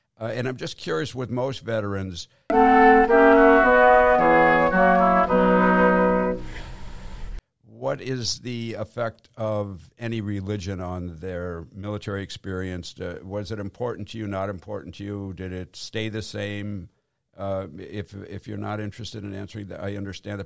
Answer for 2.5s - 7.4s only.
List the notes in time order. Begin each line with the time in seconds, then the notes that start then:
2.50 A3 C4 A4 F#5
3.07 A#3 C#4 G4 E5
3.35 F#4
3.62 B3 D#5
4.18 E3 G#4 C#5
4.70 F#3 A#3 F#4
4.99 E4
5.26 B2 F#3 D#4 B4